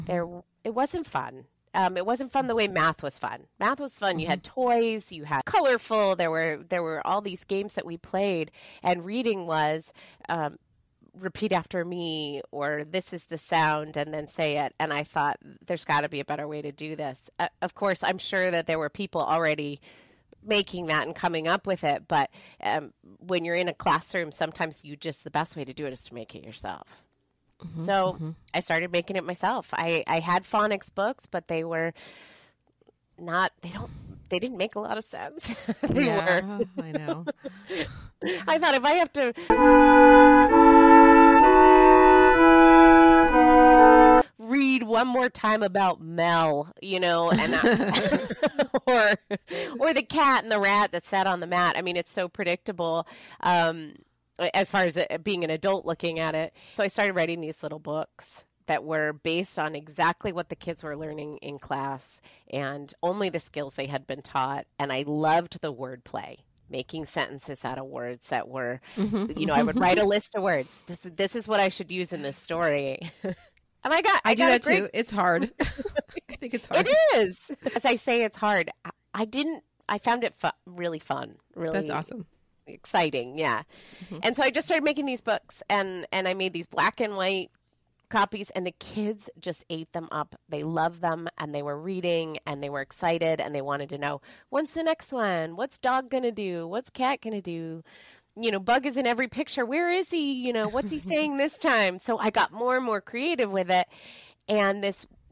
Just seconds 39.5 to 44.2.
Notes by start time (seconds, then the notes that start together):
39.50 B3 B4 G#5
39.56 D4
40.48 C#4 E4 A4 A5
41.40 D#4 F#4 B4
42.32 E4 G#5
43.27 B3 D#4 F#5
43.77 A4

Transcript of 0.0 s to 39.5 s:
There it wasn't fun. Um, it wasn't fun the way math was fun. Math was fun. Mm-hmm. You had mm-hmm. toys, you had colorful. There were there were all these games that we played, and reading was um, repeat after me or this is the sound and then say it. And I thought there's got to be a better way to do this. Uh, of course, I'm sure that there were people already making that and coming up with it, but um, when you're in a classroom, sometimes you just the best way to do it is to make it yourself. Mm-hmm, so mm-hmm. I started making it myself. I, I had phonics books, but they were not, they don't, they didn't make a lot of sense. they yeah, were. I know. I thought if I have to